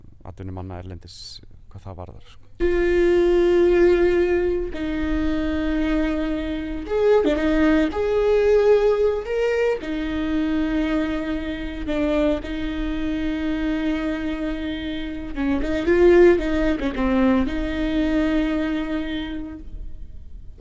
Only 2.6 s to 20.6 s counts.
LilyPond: \new Staff \with { instrumentName = "viola" } { \time 4/4 \tempo 4 = 113 f'1 | dis'1 | gis'8. d'16 dis'4 gis'2~ | gis'8 ais'4 dis'2~ dis'8~ |
dis'4. d'4 dis'4.~ | dis'1 | cis'8 dis'8 f'4 dis'8. cis'16 c'4 | dis'1 | }